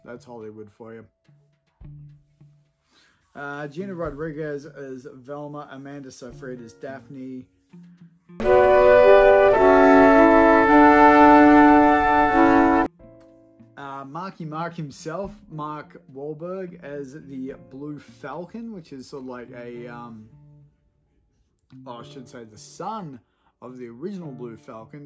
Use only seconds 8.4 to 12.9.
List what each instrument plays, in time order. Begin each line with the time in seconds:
8.40 double bass B3, saxophone F#4, oboe B4, flute D5
8.99 saxophone G4
9.51 double bass C#4, saxophone F#4, oboe A4, flute E5
10.11 saxophone E4
10.65 saxophone D4, double bass D4, flute F#5
12.29 double bass C#4, saxophone E4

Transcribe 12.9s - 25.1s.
uh, Marky Mark himself, Mark Wahlberg, as the Blue Falcon, which is sort of like a, um, oh, I should say, the son of the original Blue Falcon.